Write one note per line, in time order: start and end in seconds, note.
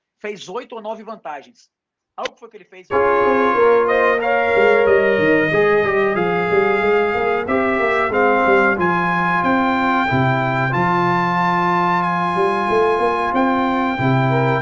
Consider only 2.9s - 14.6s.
2.90 3.24 C#4
2.90 4.18 F4
2.90 3.56 G#4
2.90 3.87 C#5
3.24 3.54 C4
3.54 4.52 A#3
3.54 3.87 A#4
3.87 4.20 C5
3.87 4.19 D#5
4.18 5.49 A#4
4.18 5.50 C#5
4.18 4.86 F5
4.55 4.86 G#3
4.86 5.18 G3
4.86 6.15 D#5
5.18 5.51 D#3
5.50 5.84 G#3
5.50 5.84 G#4
5.50 14.29 C5
5.84 6.15 G3
5.84 6.15 G4
6.15 6.48 F3
6.15 7.45 G#4
6.15 7.46 F5
6.51 6.81 G3
6.81 7.14 G#3
7.14 7.47 A#3
7.47 7.79 C4
7.47 8.11 G4
7.47 8.12 E5
7.79 8.09 A#3
8.09 8.41 G#3
8.09 8.76 C4
8.09 8.77 F5
8.46 8.78 G3
8.76 9.43 F3
8.76 10.07 F4
8.76 9.43 G#5
9.43 10.08 C4
9.43 10.73 G5
10.07 10.73 C3
10.07 10.70 E4
10.70 12.35 F3
10.70 13.97 F4
10.70 12.02 A5
12.02 13.32 G#5
12.35 12.68 G3
12.69 12.98 A3
12.98 13.31 A#3
13.33 13.98 C4
13.33 14.61 G5
13.97 14.61 C3
13.97 14.61 E4
14.29 14.61 A#4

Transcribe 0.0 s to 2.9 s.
Fez oito ou nove vantagens. Aí o que foi que ele fez?